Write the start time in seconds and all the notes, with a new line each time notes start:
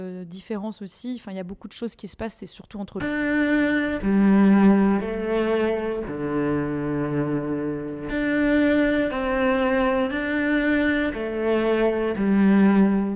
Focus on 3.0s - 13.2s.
3.00 D4
4.02 G3
5.00 A3
6.07 D3
8.09 D4
9.10 C4
10.10 D4
11.13 A3
12.16 G3